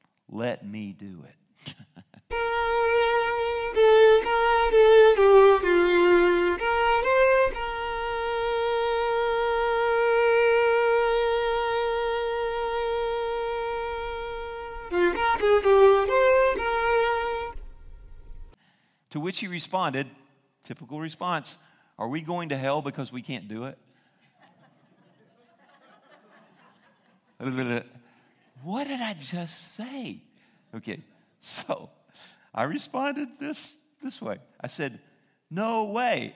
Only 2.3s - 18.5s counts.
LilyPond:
\new Staff \with { instrumentName = "violin" } { \time 4/4 \tempo 4 = 126 ais'2. a'4 | ais'4 a'4 g'4 f'4~ | f'4 ais'4 c''4 ais'4~ | ais'1~ |
ais'1~ | ais'1~ | ais'2~ ais'8 f'8 ais'8 gis'8 | g'4 c''4 ais'2 | }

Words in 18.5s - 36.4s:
to which he responded, Typical response Are we going to hell because we can't do it? What did I just say? Okay, so I responded this, this way. I said, No way!